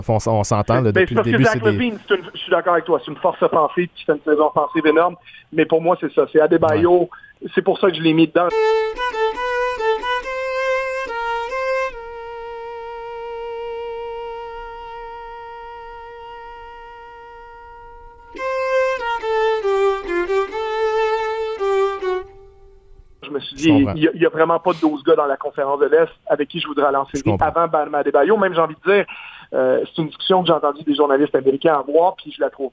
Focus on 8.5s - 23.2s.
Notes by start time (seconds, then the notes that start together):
8.50 A4
8.96 B4
9.12 A4
9.35 B4
9.78 A4
10.01 B4
10.23 C5
11.07 A#4
11.49 C5
11.92 A#4
18.37 C5
18.98 A#4
19.21 A4
19.62 G4
20.07 F4
20.27 G4
20.51 A4
21.57 G4
22.01 F#4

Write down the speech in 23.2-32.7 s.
Je me suis dit, il n'y a, vraiment pas de 12 gars dans la conférence de l'Est avec qui je voudrais lancer avant Bam Adebayo. Même, j'ai envie de dire, euh, c'est une discussion que j'ai entendu des journalistes américains avoir, puis je la trouve